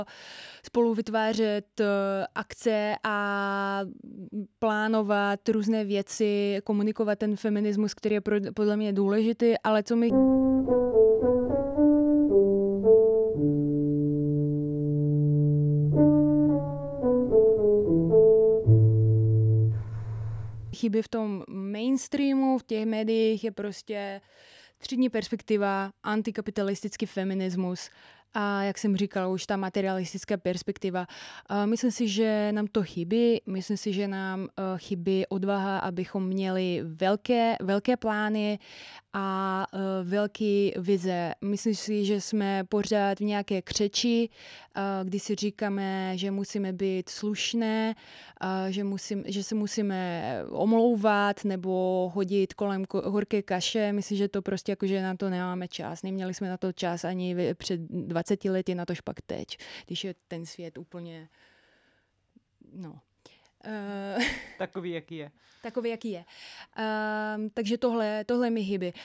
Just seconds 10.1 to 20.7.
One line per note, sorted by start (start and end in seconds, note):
10.10 10.64 C4
10.68 10.92 B3
10.92 11.19 A3
11.21 11.48 B3
11.49 11.75 C#4
11.75 12.29 D4
12.29 12.83 G3
12.83 13.35 A3
13.35 15.92 D3
15.95 16.48 D4
16.48 17.02 C#4
17.02 17.29 B3
17.30 17.57 A3
17.57 17.84 G#3
17.86 18.09 E3
18.09 18.63 A3
18.65 19.73 A2